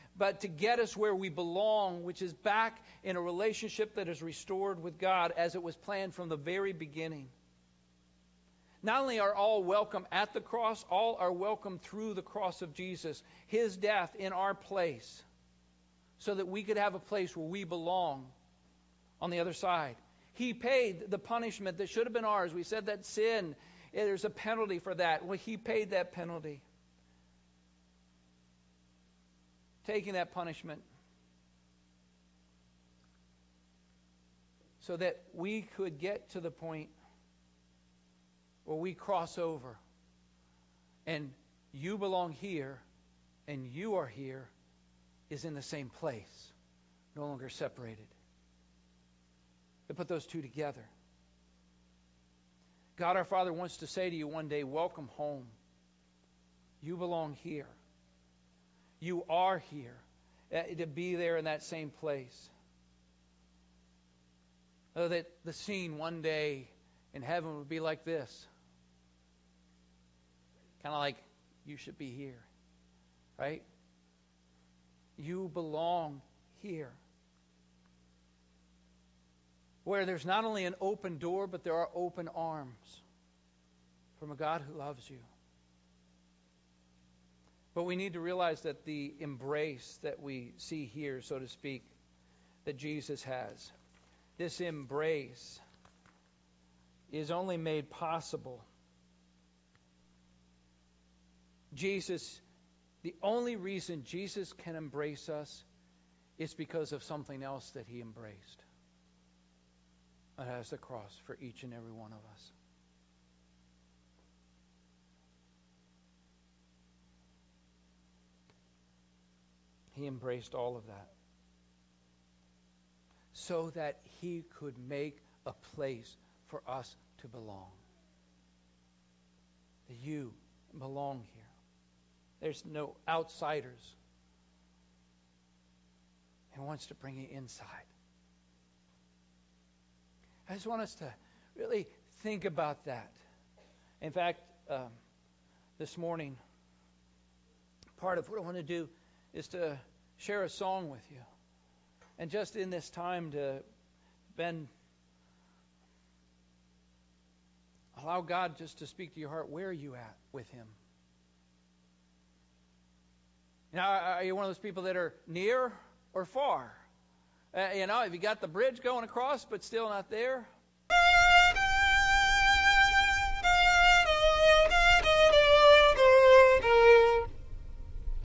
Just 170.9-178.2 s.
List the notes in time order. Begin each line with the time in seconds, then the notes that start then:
170.90 F5
171.55 G5
173.42 F5
174.05 D#5
174.70 F5
175.03 D#5
175.32 D5
175.96 C5
176.61 A#4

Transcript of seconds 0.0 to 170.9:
but to get us where we belong, which is back in a relationship that is restored with God as it was planned from the very beginning. Not only are all welcome at the cross, all are welcome through the cross of Jesus, his death in our place. So that we could have a place where we belong on the other side. He paid the punishment that should have been ours. We said that sin, eh, there's a penalty for that. Well, He paid that penalty. Taking that punishment so that we could get to the point where we cross over and you belong here and you are here is in the same place, no longer separated. They put those two together. God our Father wants to say to you one day, Welcome home. You belong here. You are here uh, to be there in that same place. So that the scene one day in heaven would be like this. Kind of like, you should be here. Right? You belong here where there's not only an open door, but there are open arms from a God who loves you. But we need to realize that the embrace that we see here, so to speak, that Jesus has, this embrace is only made possible. Jesus, the only reason Jesus can embrace us is because of something else that he embraced that has the cross for each and every one of us. He embraced all of that so that he could make a place for us to belong. That you belong here. There's no outsiders. He wants to bring you inside. I just want us to really think about that. In fact, um, this morning, part of what I want to do is to share a song with you. And just in this time to bend, allow God just to speak to your heart. Where are you at with Him? Now, are you one of those people that are near or far? Uh, you know, have you got the bridge going across but still not there?